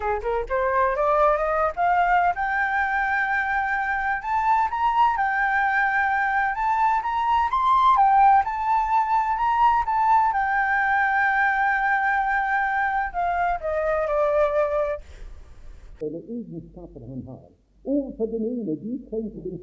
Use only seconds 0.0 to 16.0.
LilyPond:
\new Staff \with { instrumentName = "flute" } { \time 4/4 \tempo 4 = 128 gis'8 ais'8 c''4 d''4 dis''8. f''16~ | f''4 g''2.~ | g''4 a''4 ais''4 g''4~ | g''2 a''4 ais''4 |
c'''4 g''4 a''2 | ais''4 a''4 g''2~ | g''1 | f''4 dis''4 d''2 | }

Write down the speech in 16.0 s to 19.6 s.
eller egenskaper han har. Overfor den ene de trengte den